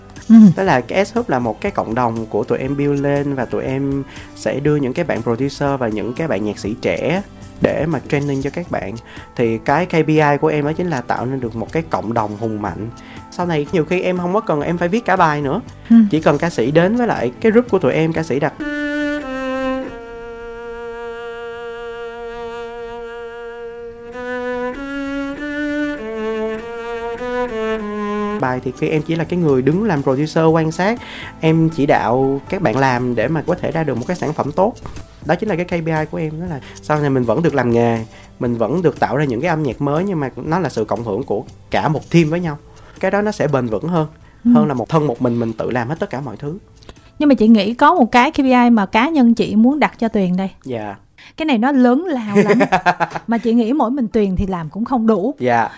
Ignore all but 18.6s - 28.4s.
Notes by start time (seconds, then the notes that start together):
18.60 D4
19.21 C4
19.87 A#3
24.12 B3
24.75 C#4
25.37 D4
25.97 A3
26.59 A#3
27.19 B3
27.49 A3
27.79 G#3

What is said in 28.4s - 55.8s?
bài thì khi em chỉ là cái người đứng làm producer quan sát em chỉ đạo các bạn làm để mà có thể ra được một cái sản phẩm tốt. Đó chính là cái KPI của em đó là sau này mình vẫn được làm nghề mình vẫn được tạo ra những cái âm nhạc mới nhưng mà nó là sự cộng hưởng của cả một team với nhau. Cái đó nó sẽ bền vững hơn ừ. hơn là một thân một mình mình tự làm hết tất cả mọi thứ. Nhưng mà chị nghĩ có một cái KPI mà cá nhân chị muốn đặt cho Tuyền đây. Dạ. yeah cái này nó lớn lao lắm mà chị nghĩ mỗi mình tuyền thì làm cũng không đủ yeah.